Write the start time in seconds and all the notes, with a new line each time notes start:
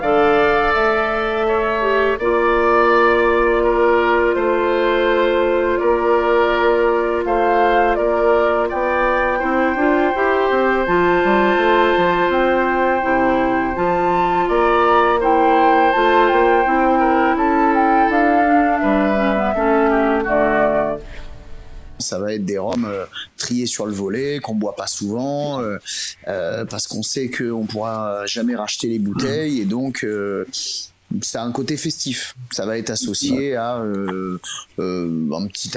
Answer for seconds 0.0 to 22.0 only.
0.00 D3 A4 D5 F5
0.73 A3 E5
1.47 C#5
1.81 G4
2.18 A#3 F4 D5
3.63 A#4
4.34 A3 C5
5.77 A#3 A#4 D5
7.24 A3 C5 F5
7.94 A#3 A#4 D5
8.68 B3 D5 G5
9.38 C4 E4 C5
9.75 D4 F4
10.14 E4 G4
10.50 C4
10.85 F3 F4 A5
11.23 G3
11.56 A3
11.97 F3
12.28 C4 G5
13.01 C3 E4
13.74 F3 F4 A5
14.48 A#3 D5 A#5
15.20 E4 C5 G5
15.92 A3 F4 A5
16.28 A#3 G5
16.64 C4 E4
16.99 A#4
17.35 C#4 A4 A5
17.74 G5
18.08 D4 F5
18.44 D4
18.77 G3 B4 E5
19.15 C#4
19.36 B3
19.54 A3 C#4 A4
19.90 G4
20.23 D3 A3 F#4 D5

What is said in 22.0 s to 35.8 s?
ça va être des rhums triés sur le volet, qu'on boit pas souvent, parce qu'on sait qu'on pourra jamais racheter les bouteilles. Et donc... ça a un côté festif. Ça va être associé à euh, euh, un petit